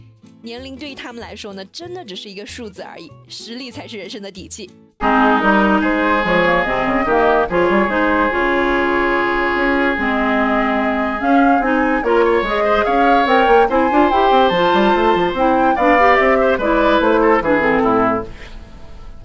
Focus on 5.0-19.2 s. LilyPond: <<
  \new Staff \with { instrumentName = "flute" } { \time 4/4 \tempo 4 = 145 gis'4 ais'4 c''4 cis''4 | dis''2 cis''4 c''4 | cis''1 | dis''2. f''4 |
gis''4 cis''4 dis''4 f''4 | g''4 gis''4 g''4 a''4~ | a''4 g''4 f''4 e''4 | d''4 c''4 b'8 a'4. | }
  \new Staff \with { instrumentName = "oboe" } { \time 4/4 dis'2 gis'2~ | gis'4 g'4 gis'2~ | gis'1~ | gis'1~ |
gis'4 ais'8 cis''4 c''8 cis''4~ | cis''4 c''2.~ | c''2 d''4. c''8 | b'4. a'8 gis'4 e'4 | }
  \new Staff \with { instrumentName = "clarinet" } { \time 4/4 c'4 dis'2 gis8 ais8 | c'4 ais4 f'4 dis'4 | f'1 | c'2. cis'4 |
dis'4 f'4 gis'2 | ais'4 e'8 f'8 g'4 f'4~ | f'4 e'4 d'8 g'4. | e'2 d'8 c'4. | }
  \new Staff \with { instrumentName = "bassoon" } { \time 4/4 gis4 g4 gis4 f4 | c8 cis8 dis4 f8 g8 gis4 | cis2. cis'4 | gis2. cis'4 |
c'4 ais4 gis4 cis'4 | c'8 ais8 c'8 d'8 e'8 c'8 f8 g8 | a8 f8 c'4 b4 c'4 | gis4 a4 e4 a,4 | }
>>